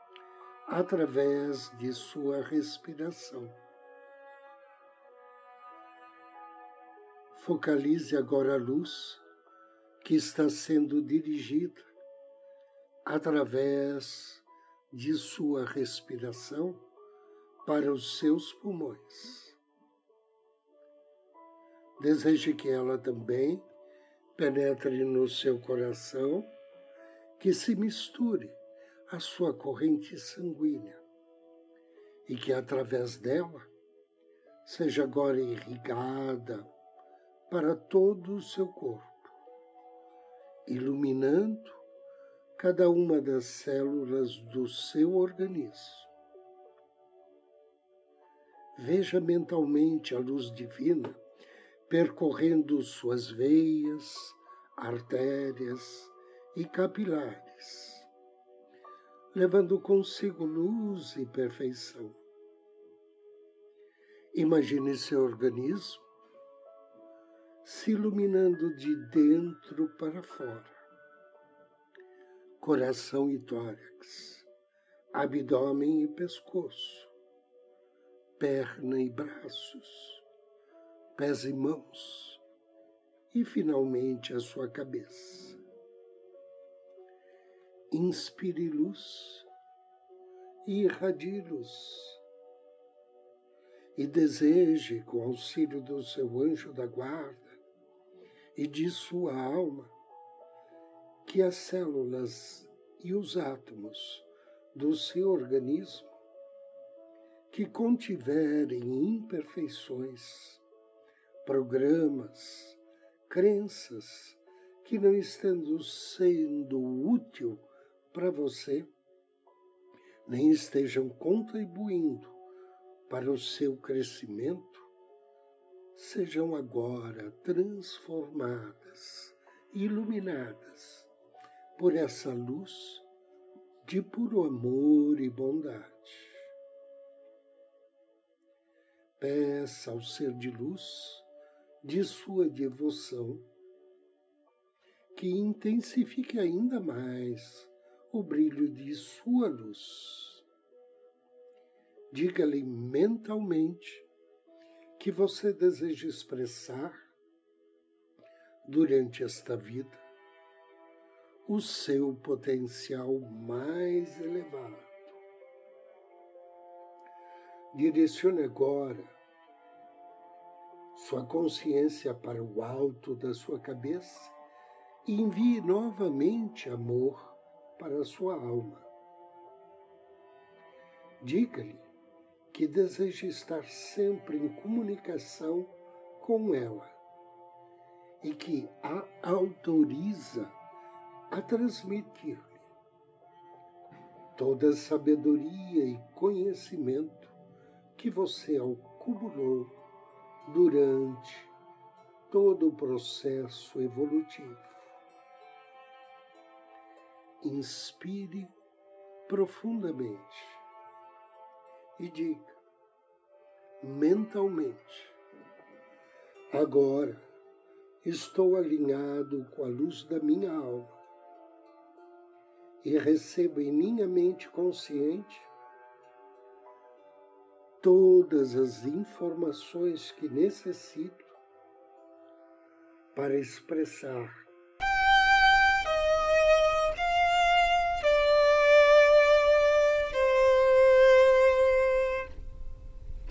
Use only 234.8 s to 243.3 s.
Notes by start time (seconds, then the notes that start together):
234.80 G5
235.85 D#5
236.97 F5
238.03 D5
240.13 C5